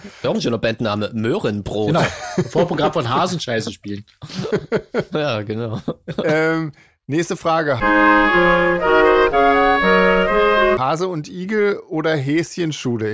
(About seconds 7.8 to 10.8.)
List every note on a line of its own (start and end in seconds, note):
7.80 8.31 G#3
7.80 8.29 D#4
7.80 8.80 G#4
7.80 8.26 C5
8.26 8.79 F4
8.26 8.76 C#5
8.33 8.83 F3
8.78 9.29 F#4
8.78 9.04 A#4
8.78 9.28 D#5
8.84 9.31 D#3
9.04 9.29 C5
9.29 9.81 C#3
9.29 9.79 G#4
9.29 10.26 C#5
9.29 9.53 F5
9.53 9.78 F#5
9.80 10.29 F#3
9.80 10.30 A#4
9.80 10.77 D#5
10.26 10.77 G#3
10.26 10.55 G#4
10.26 10.76 C5
10.56 10.77 F#4